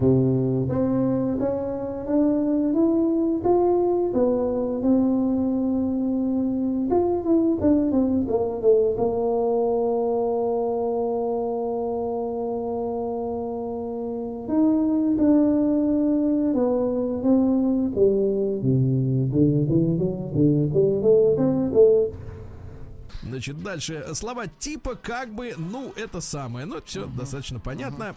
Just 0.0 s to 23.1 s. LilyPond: \new Staff \with { instrumentName = "tuba" } { \time 4/4 \tempo 4 = 87 c4 c'4 cis'4 d'4 | e'4 f'4 b4 c'4~ | c'2 f'8 e'8 d'8 c'8 | ais8 a8 ais2.~ |
ais1~ | ais4 dis'4 d'2 | b4 c'4 g4 c4 | d8 e8 fis8 d8 g8 a8 c'8 a8 | }